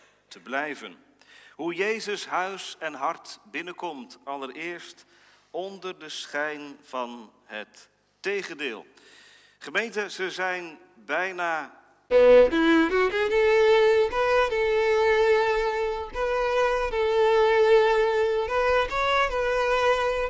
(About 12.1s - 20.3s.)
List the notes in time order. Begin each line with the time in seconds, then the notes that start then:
12.10 B3
12.51 E4
12.90 F#4
13.11 G#4
13.29 A4
14.11 B4
14.50 A4
16.13 B4
16.90 A4
18.48 B4
18.90 C#5
19.29 B4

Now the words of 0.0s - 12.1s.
te blijven. Hoe Jezus huis en hart binnenkomt, allereerst onder de schijn van het tegendeel. Gemeente, ze zijn bijna